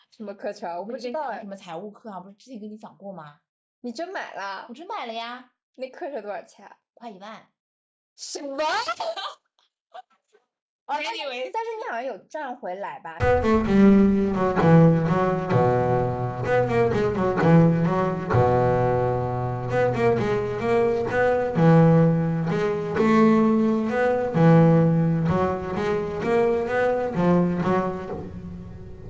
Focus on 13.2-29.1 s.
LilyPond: \new Staff \with { instrumentName = "double bass" } { \time 4/4 \tempo 4 = 129 b8 a8 g4. fis8 e4 | fis4 b,2 b8 ais8 | gis8 fis8 e4 fis4 b,4~ | b,2 b8 ais8 gis4 |
ais4 b4 e2 | gis4 a2 b4 | e2 fis4 gis4 | ais4 b4 f4 fis4 | }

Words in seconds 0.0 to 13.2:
什么课程？我我不知道哎什。么财务课啊，不是之前跟你讲过吗？你真买了我？真买了呀，那课程多少钱啊？快一万。什么？哦，但是 Anyways 但是你好像有赚回来吧？